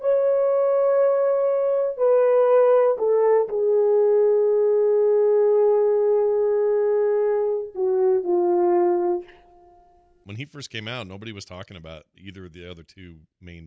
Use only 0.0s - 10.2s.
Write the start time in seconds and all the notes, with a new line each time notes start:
0.00 C#5
1.97 B4
2.98 A4
3.48 G#4
7.74 F#4
8.23 F4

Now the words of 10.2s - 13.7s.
When he first came out, nobody was talking about either of the other two main